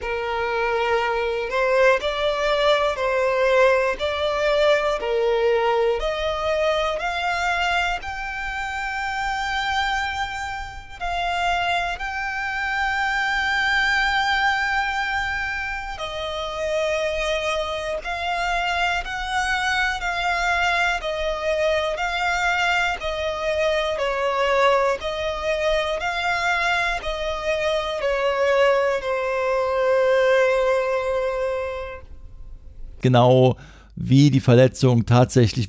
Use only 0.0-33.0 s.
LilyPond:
\new Staff \with { instrumentName = "violin" } { \time 4/4 \tempo 4 = 60 ais'4. c''8 d''4 c''4 | d''4 ais'4 dis''4 f''4 | g''2. f''4 | g''1 |
dis''2 f''4 fis''4 | f''4 dis''4 f''4 dis''4 | cis''4 dis''4 f''4 dis''4 | cis''4 c''2. | }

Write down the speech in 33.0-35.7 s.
genau, wie die Verletzung tatsächlich,